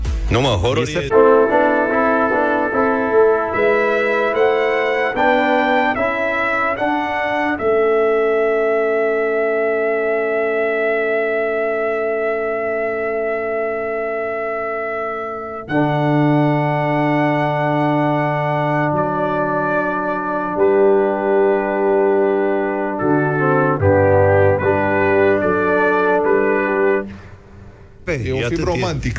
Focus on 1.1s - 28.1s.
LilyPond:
<<
  \new Staff \with { instrumentName = "trumpet" } { \time 4/4 \tempo 4 = 74 a'2. e''4 | fis''4 g''4 e''4 fis''4 | e''1~ | e''1~ |
e''2 fis''2~ | fis''2 d''2 | b'2. a'4 | g'4 b'4 d''4 b'4 | }
  \new Staff \with { instrumentName = "horn" } { \time 4/4 e'2 a'4 b'4 | c''4 b'4 a'2~ | a'1~ | a'1~ |
a'1~ | a'1 | g'2. fis'4 | d'4 g'4 a'4. g'8 | }
  \new Staff \with { instrumentName = "trombone" } { \time 4/4 c'8 d'8 e'8 d'8 e'2~ | e'4 d'4 e'4 d'4 | cis'1~ | cis'1~ |
cis'2 d'2~ | d'1~ | d'2.~ d'8 c'8 | b4 d'2. | }
  \new Staff \with { instrumentName = "tuba" } { \time 4/4 a8 b8 c'8 b8 c'8 a8 gis4 | a4 b4 cis'4 d'4 | a1~ | a1~ |
a2 d2~ | d2 fis2 | g2. d4 | g,4 g4 fis4 g4 | }
>>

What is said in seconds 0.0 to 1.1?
Nu mă, horror E SF.